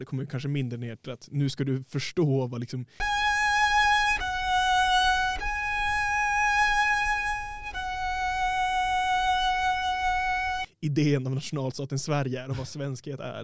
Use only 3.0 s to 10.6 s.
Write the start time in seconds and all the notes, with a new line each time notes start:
3.00 G#5
4.20 F#5
5.40 G#5
7.73 F#5